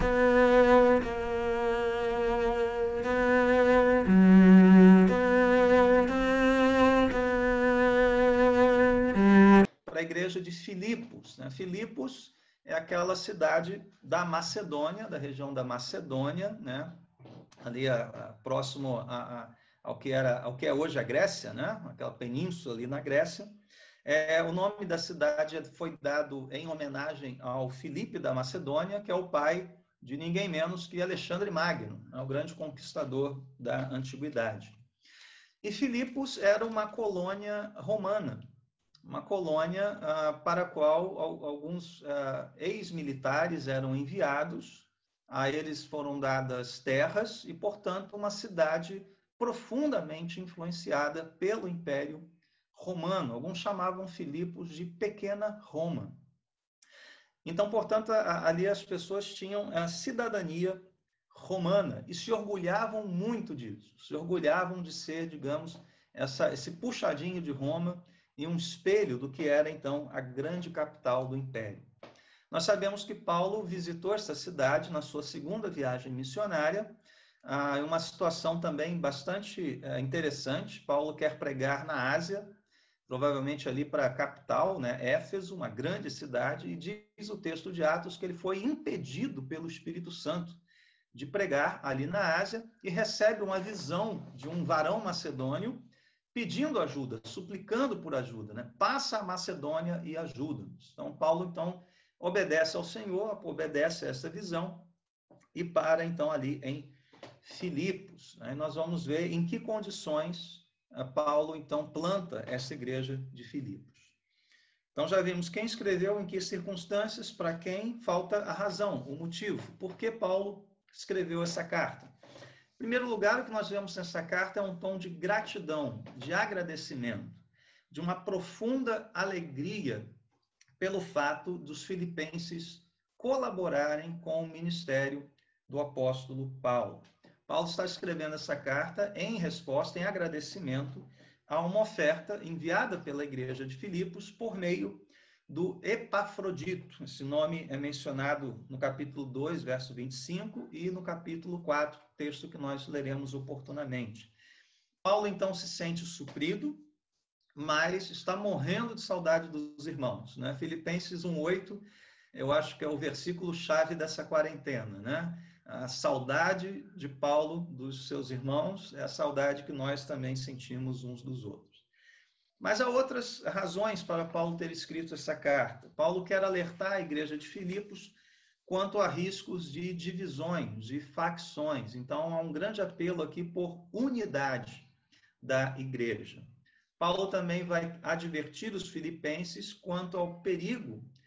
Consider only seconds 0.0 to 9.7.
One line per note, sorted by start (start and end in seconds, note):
0.00 1.01 B3
1.02 3.04 A#3
3.04 4.05 B3
4.06 5.08 F#3
5.08 6.08 B3
6.08 7.10 C4
7.11 9.14 B3
9.14 9.65 G3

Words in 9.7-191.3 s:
Para a igreja de Filipos. Né? Filipos é aquela cidade da Macedônia, da região da Macedônia, né? ali a, a, próximo a, a, ao, que era, ao que é hoje a Grécia, né? aquela península ali na Grécia. É, o nome da cidade foi dado em homenagem ao Filipe da Macedônia, que é o pai de ninguém menos que Alexandre Magno, né, o grande conquistador da antiguidade. E Filipos era uma colônia romana, uma colônia ah, para a qual alguns ah, ex-militares eram enviados a eles foram dadas terras e, portanto, uma cidade profundamente influenciada pelo Império Romano. Alguns chamavam Filipos de Pequena Roma. Então, portanto, ali as pessoas tinham a cidadania romana e se orgulhavam muito disso. Se orgulhavam de ser, digamos, essa, esse puxadinho de Roma e um espelho do que era então a grande capital do império. Nós sabemos que Paulo visitou essa cidade na sua segunda viagem missionária, ah, uma situação também bastante eh, interessante. Paulo quer pregar na Ásia, provavelmente ali para a capital, né, Éfeso, uma grande cidade, e diz o texto de Atos que ele foi impedido pelo Espírito Santo de pregar ali na Ásia e recebe uma visão de um varão macedônio pedindo ajuda, suplicando por ajuda, né? Passa a Macedônia e ajuda-nos. Então, Paulo, então, obedece ao Senhor, obedece a essa visão e para, então, ali em Filipos. Né? Nós vamos ver em que condições Paulo, então, planta essa igreja de Filipos. Então, já vimos quem escreveu, em que circunstâncias, para quem falta a razão, o motivo. Por que Paulo escreveu essa carta? primeiro lugar, o que nós vemos nessa carta é um tom de gratidão, de agradecimento, de uma profunda alegria pelo fato dos filipenses colaborarem com o ministério do apóstolo Paulo. Paulo está escrevendo essa carta em resposta, em agradecimento a uma oferta enviada pela igreja de Filipos por meio do Epafrodito. Esse nome é mencionado no capítulo 2, verso 25, e no capítulo 4, texto que nós leremos oportunamente. Paulo então se sente suprido, mas está morrendo de saudade dos irmãos. Né? Filipenses 1,8, eu acho que é o versículo chave dessa quarentena. Né? A saudade de Paulo dos seus irmãos é a saudade que nós também sentimos uns dos outros. Mas há outras razões para Paulo ter escrito essa carta. Paulo quer alertar a igreja de Filipos quanto a riscos de divisões, de facções. Então, há um grande apelo aqui por unidade da igreja. Paulo também vai advertir os filipenses quanto ao perigo